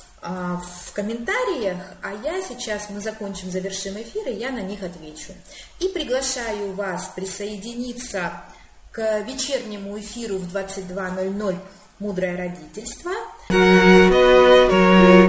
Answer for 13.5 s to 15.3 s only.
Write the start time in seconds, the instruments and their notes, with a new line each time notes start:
13.50 cello F#3, viola F#4, violin A#4 F#5
14.08 cello B3, violin B4 D#5
14.69 cello F#3, violin A#4 C#5
14.97 viola F4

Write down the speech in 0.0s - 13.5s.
а, в комментариях, а я сейчас, мы закончим, завершим эфир, и я на них отвечу. И приглашаю вас присоединиться к вечернему эфиру в 22.00 «Мудрое родительство».